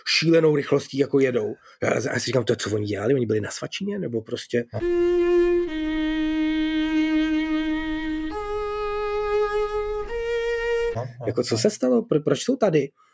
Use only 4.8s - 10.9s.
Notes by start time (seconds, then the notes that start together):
4.80 F4
5.67 D#4
8.31 G#4
10.08 A#4